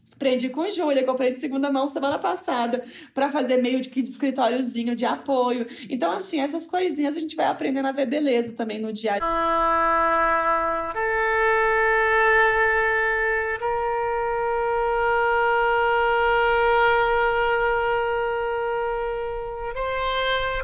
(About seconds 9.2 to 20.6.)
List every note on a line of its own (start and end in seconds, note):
9.20 10.94 E4
10.94 13.59 A4
13.60 19.74 A#4
19.74 20.63 C5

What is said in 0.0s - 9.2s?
Aprendi com Júlia, comprei de segunda mão semana passada para fazer meio de, de escritóriozinho de apoio. Então, assim, essas coisinhas a gente vai aprendendo a ver beleza também no dia a